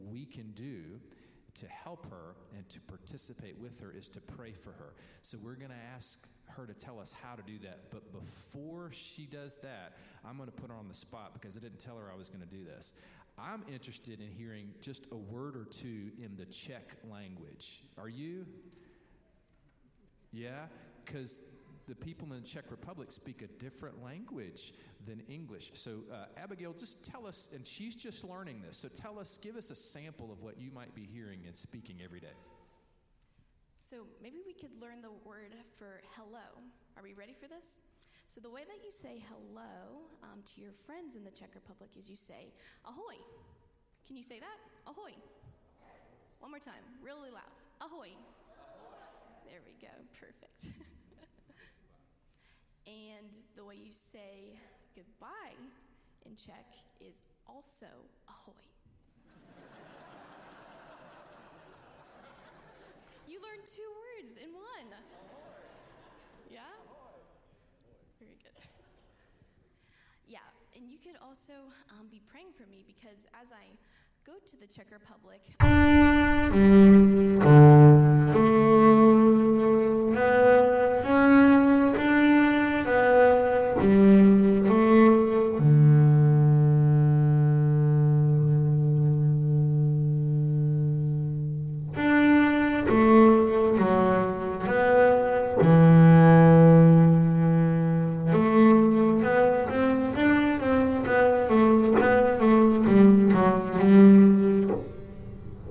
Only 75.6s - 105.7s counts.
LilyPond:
\new Staff \with { instrumentName = "double bass" } { \time 4/4 \tempo 4 = 66 d'4 g4 d4 a4~ | a4 b4 cis'4 d'4 | b4 g4 a4 d4~ | d1~ |
d2 d'4 a4 | fis4 b4 e2~ | e4 a4 b8 c'8 d'8 c'8 | b8 a8 b8 a8 g8 fis8 g4 | }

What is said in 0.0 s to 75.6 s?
we can do to help her and to participate with her is to pray for her. So we're going to ask her to tell us how to do that. But before she does that, I'm going to put her on the spot because I didn't tell her I was going to do this. I'm interested in hearing just a word or two in the Czech language. Are you? Yeah? Because the people in the Czech Republic speak a different language than English. So, uh, Abigail, just tell us, and she's just learning this, so tell us, give us a sample of what you might be hearing and speaking every day. So maybe we could learn the word for hello. Are we ready for this? So the way that you say hello um, to your friends in the Czech Republic is you say ahoy. Can you say that? Ahoy. One more time, really loud. Ahoy. There we go. Perfect. and the way you say goodbye in Czech is also ahoy. You learned two words in one. Yeah? Very good. Yeah, and you could also um, be praying for me because as I go to the Czech Republic,